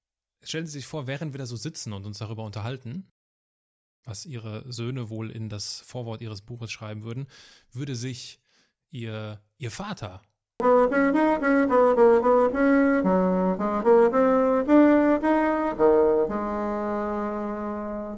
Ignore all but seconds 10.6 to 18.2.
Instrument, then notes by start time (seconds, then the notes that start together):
bassoon
10.60 B3
10.90 C#4
11.12 D#4
11.40 C#4
11.69 B3
11.95 A#3
12.21 B3
12.52 C#4
13.03 F#3
13.57 G#3
13.83 A#3
14.10 C4
14.66 D4
15.21 D#4
15.77 D#3
16.28 G#3